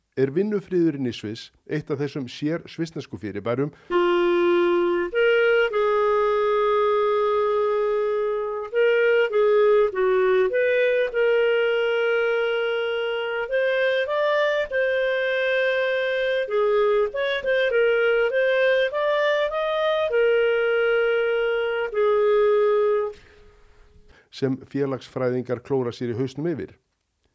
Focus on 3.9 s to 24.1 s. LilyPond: \new Staff \with { instrumentName = "clarinet" } { \time 4/4 \tempo 4 = 100 f'2 ais'4 gis'4~ | gis'1 | ais'4 gis'4 fis'4 b'4 | ais'1 |
c''4 d''4 c''2~ | c''4 gis'4 cis''8 c''8 ais'4 | c''4 d''4 dis''4 ais'4~ | ais'2 gis'2 | }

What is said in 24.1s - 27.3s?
sem félagsfræðingar klóra sér í hausnum yfir.